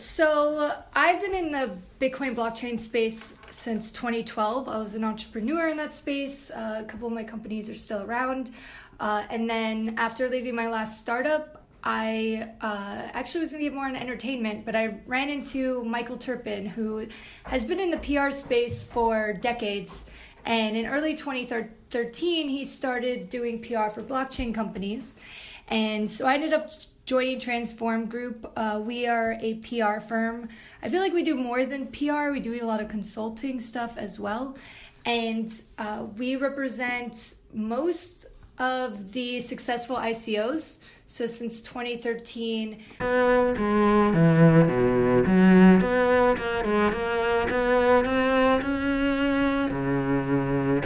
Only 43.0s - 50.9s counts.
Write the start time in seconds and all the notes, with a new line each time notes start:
43.00 B3
43.57 G#3
44.13 E3
44.68 B2
45.26 F#3
45.80 B3
46.37 A#3
46.64 G#3
46.92 A#3
47.50 B3
48.04 C4
48.61 C#4
49.70 C#3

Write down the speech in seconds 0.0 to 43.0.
So, I've been in the Bitcoin blockchain space since 2012. I was an entrepreneur in that space. Uh, a couple of my companies are still around. Uh, and then after leaving my last startup, I uh, actually was going to get more in entertainment, but I ran into Michael Terpin, who has been in the PR space for decades. And in early 2013, he started doing PR for blockchain companies. And so I ended up joining Transform Group. Uh, we are a PR firm. I feel like we do more than PR, we do a lot of consulting stuff as well. And uh, we represent most of the successful ICOs. So since 2013,